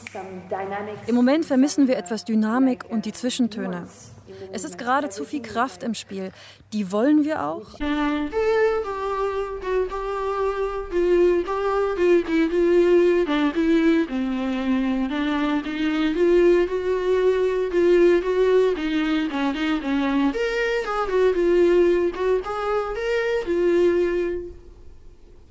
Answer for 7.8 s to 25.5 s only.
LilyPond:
\new Staff \with { instrumentName = "viola" } { \time 4/4 \tempo 4 = 115 d'4 a'4 g'4. fis'8 | g'2 f'4 g'4 | f'8 e'8 f'4. d'8 e'4 | c'2 d'4 dis'4 |
f'4 fis'2 f'4 | fis'4 dis'4 cis'8 dis'8 cis'4 | ais'4 gis'8 fis'8 f'4. fis'8 | gis'4 ais'4 f'2 | }